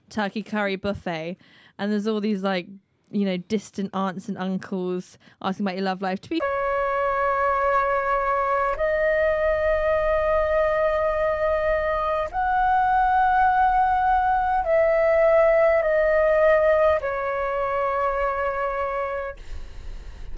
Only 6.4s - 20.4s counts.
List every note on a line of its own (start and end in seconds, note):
6.40 8.75 C#5
8.76 12.29 D#5
12.31 14.64 F#5
14.64 15.82 E5
15.82 16.99 D#5
17.00 19.36 C#5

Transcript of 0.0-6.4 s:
turkey curry buffet, and there's all these like you know distant aunts and uncles asking about your love life. To be